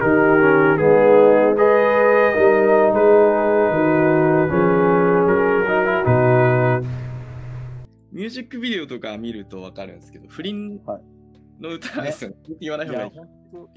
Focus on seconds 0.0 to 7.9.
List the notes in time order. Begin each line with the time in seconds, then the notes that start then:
0.00 D#3 D#4 G4 A#4
0.40 C#4
0.77 G#3 B3 D#4 G#4
1.57 G#4 B4 D#5
2.32 G3 D#4 A#4
2.93 G#3 G#4 B4
3.69 D#3 F#4
4.48 F3 C#4 G#4
5.25 F#3 A#4
5.67 D#4 F#4
5.85 E4
6.03 B2 D#4 B4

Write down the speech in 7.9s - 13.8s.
ミュージックビデオとか見るとわかるんですけど、不倫はいの歌ですよね。言わないいや、方がいい。